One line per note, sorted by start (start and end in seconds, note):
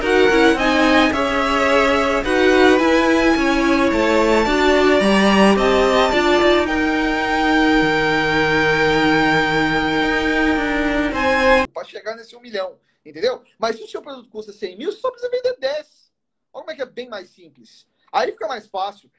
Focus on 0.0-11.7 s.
0.00 0.28 D#4
0.00 0.30 F#4
0.00 0.56 A#4
0.00 0.59 F#5
0.29 0.54 C#4
0.29 0.59 E4
0.54 1.09 C4
0.54 1.13 D#4
0.54 1.12 D#5
0.54 1.12 G#5
1.12 2.23 C#4
1.12 2.25 G#4
1.12 2.23 C#5
1.12 2.23 E5
2.23 2.79 D#4
2.23 2.79 F#4
2.23 3.34 B4
2.23 2.78 F#5
2.78 4.46 E4
2.78 3.35 E4
2.78 3.89 G#5
3.36 3.91 C#4
3.36 4.45 C#5
3.92 4.46 A3
3.92 4.99 A5
4.45 5.00 D4
4.45 5.01 F#4
4.45 5.56 D5
4.99 5.56 G3
4.99 6.12 G4
4.99 5.55 A#5
5.56 6.11 C4
5.56 6.11 D#5
5.56 6.66 A5
6.11 6.40 D4
6.11 6.66 F4
6.11 6.67 D5
6.41 7.80 D#4
6.66 11.65 D#4
6.66 11.12 A#4
6.66 11.11 G5
7.81 10.01 D#3
10.01 10.56 D#4
10.56 11.11 D4
11.11 11.65 C4
11.11 11.65 C5
11.11 11.65 G#5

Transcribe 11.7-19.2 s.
para chegar nesse um milhão. Entendeu? Mas se o seu produto custa 100 mil, você só precisa vender 10. Olha como é que é bem mais simples. Aí fica mais fácil.